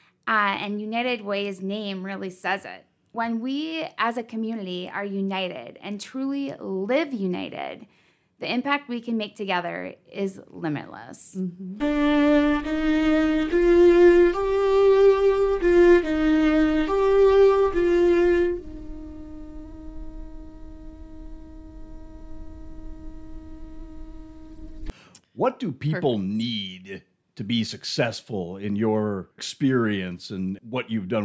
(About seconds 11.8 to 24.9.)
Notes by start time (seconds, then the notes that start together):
11.80 D4
12.64 D#4
13.51 F4
14.34 G4
15.61 F4
16.03 D#4
16.87 G4
17.73 F4
18.58 D#4